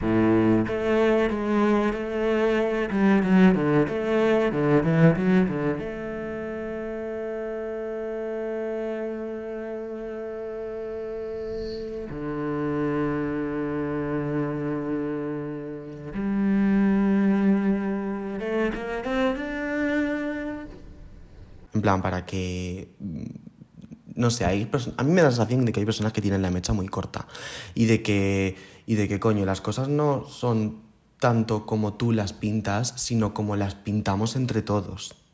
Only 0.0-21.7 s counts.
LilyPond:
\new Staff \with { instrumentName = "cello" } { \time 4/4 \tempo 4 = 93 a,4 a4 gis4 a4~ | a8 g8 fis8 d8 a4 d8 e8 | fis8 d8 a2.~ | a1~ |
a2~ a8. d4~ d16~ | d1~ | d4 g2.~ | g8 a8 ais8 c'8 d'2 | }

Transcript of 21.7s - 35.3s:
En plan, para que no sé, hay a mí me da la sensación de que hay personas que tienen la mecha muy corta y de que, y de que coño, las cosas no son tanto como tú las pintas, sino como las pintamos entre todos.